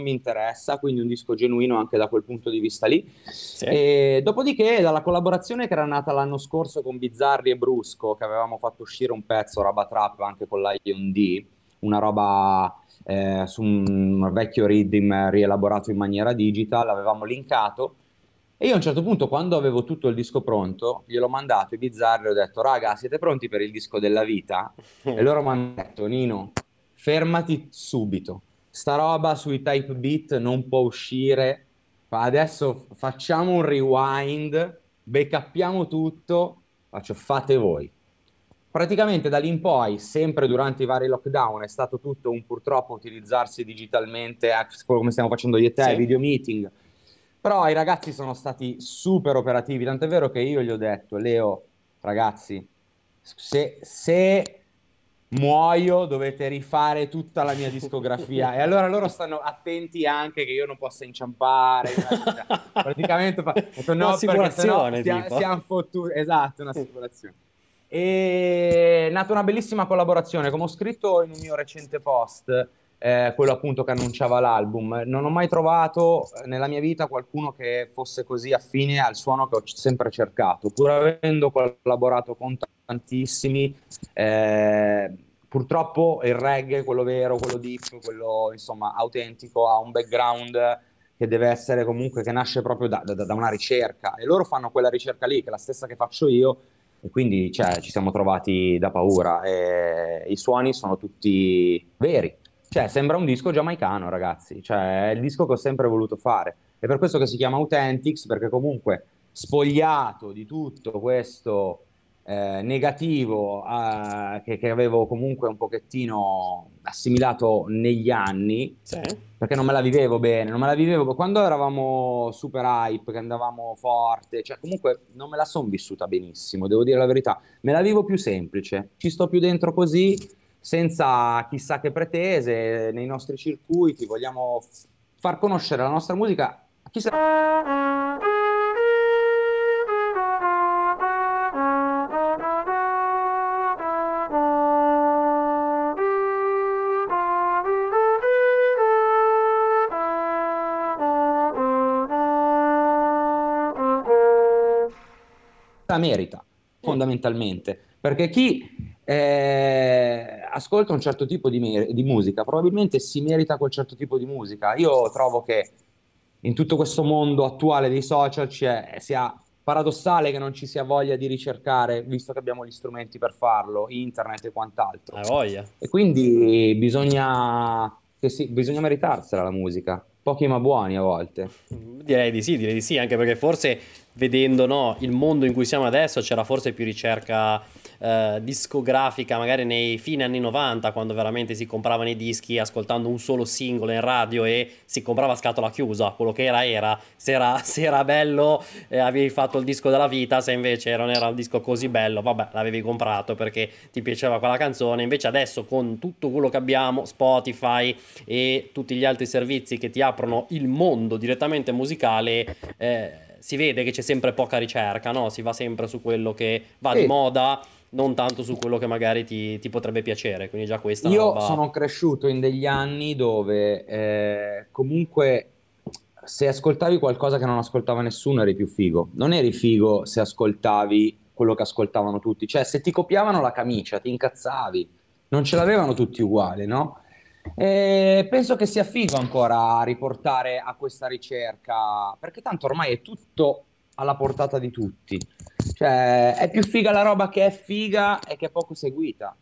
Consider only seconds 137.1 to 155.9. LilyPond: \new Staff \with { instrumentName = "trombone" } { \time 4/4 \tempo 4 = 108 dis'4 cis'4 gis'4 ais'4~ | ais'4 gis'8 fis'8 f'4 fis'4 | cis'4 dis'8 e'8 fis'2 | e'4 d'2. |
g'2 f'4 g'8 a'8 | b'4 a'2 e'4~ | e'4 d'4 c'4 d'4~ | d'2 c'8 ais4. | }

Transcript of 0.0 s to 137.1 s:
mi interessa, quindi un disco genuino anche da quel punto di vista lì. Sì. E, dopodiché dalla collaborazione che era nata l'anno scorso con Bizzarri e Brusco, che avevamo fatto uscire un pezzo, Roba Trap, anche con l'Ion D, una roba eh, su un vecchio rhythm rielaborato in maniera digital, avevamo linkato e io a un certo punto, quando avevo tutto il disco pronto, gliel'ho mandato ai bizzarri e ho detto, raga, siete pronti per il disco della vita? e loro mi hanno detto, Nino, fermati subito. Sta roba sui type beat non può uscire. Adesso facciamo un rewind, backuppiamo tutto, faccio fate voi. Praticamente da lì in poi, sempre durante i vari lockdown, è stato tutto un purtroppo utilizzarsi digitalmente, come stiamo facendo io e te, sì. video meeting, però i ragazzi sono stati super operativi, tant'è vero che io gli ho detto, Leo, ragazzi, se, se muoio dovete rifare tutta la mia discografia. E allora loro stanno attenti anche che io non possa inciampare praticamente fa, detto, no sennò siamo, siamo fottuti esatto un'assicurazione e è nata una bellissima collaborazione come ho scritto in un mio recente post eh, quello appunto che annunciava l'album. Non ho mai trovato eh, nella mia vita qualcuno che fosse così affine al suono che ho sempre cercato, pur avendo collaborato con tantissimi. Eh, purtroppo il reggae, quello vero, quello deep, quello insomma autentico, ha un background che deve essere comunque che nasce proprio da, da, da, una ricerca e loro fanno quella ricerca lì che è la stessa che faccio io e quindi cioè, ci siamo trovati da paura e i suoni sono tutti veri cioè, sembra un disco giamaicano, ragazzi. Cioè, è il disco che ho sempre voluto fare. È per questo che si chiama Authentics, perché comunque spogliato di tutto questo eh, negativo eh, che, che, avevo comunque un pochettino assimilato negli anni, sì. perché non me la vivevo bene, non me la vivevo quando eravamo super hype, che andavamo forte, cioè comunque non me la sono vissuta benissimo, devo dire la verità, me la vivo più semplice, ci sto più dentro così senza chissà che pretese nei nostri circuiti, vogliamo far conoscere la nostra musica a chi se